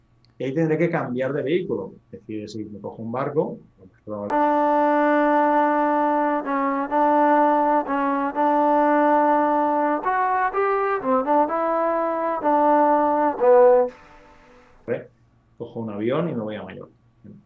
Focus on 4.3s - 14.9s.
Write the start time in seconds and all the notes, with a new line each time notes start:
4.30 D4
6.44 C#4
6.89 D4
7.86 C#4
8.34 D4
10.04 F#4
10.53 G4
11.01 C4
11.24 D4
11.47 E4
12.41 D4
13.40 B3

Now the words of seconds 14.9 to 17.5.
cojo un avión y me voy a Mallorca.